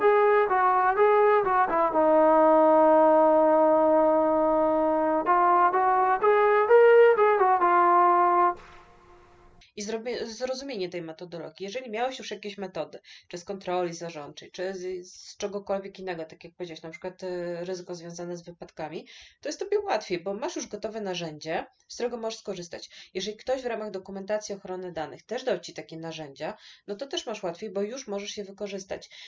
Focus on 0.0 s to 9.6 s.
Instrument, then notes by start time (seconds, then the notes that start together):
trombone
0.00 G#4
0.49 F#4
0.96 G#4
1.44 F#4
1.69 E4
1.92 D#4
5.26 F4
5.73 F#4
6.21 G#4
6.68 A#4
7.16 G#4
7.39 F#4
7.60 F4